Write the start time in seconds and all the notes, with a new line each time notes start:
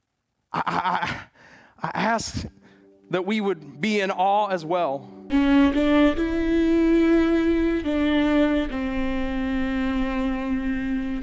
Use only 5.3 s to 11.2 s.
5.30 C#4
5.73 D4
6.16 E4
7.84 D4
8.70 C4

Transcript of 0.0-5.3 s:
I, I, I ask that we would be in awe as well